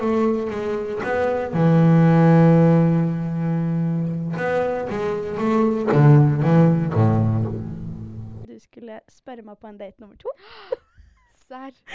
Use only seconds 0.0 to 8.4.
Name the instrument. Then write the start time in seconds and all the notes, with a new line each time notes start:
double bass
0.00 A3
0.50 G#3
1.03 B3
1.53 E3
4.36 B3
4.90 G#3
5.38 A3
5.92 D3
6.42 E3
6.94 A2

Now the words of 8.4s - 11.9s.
du skulle spørre meg på en date nummer to. Serr.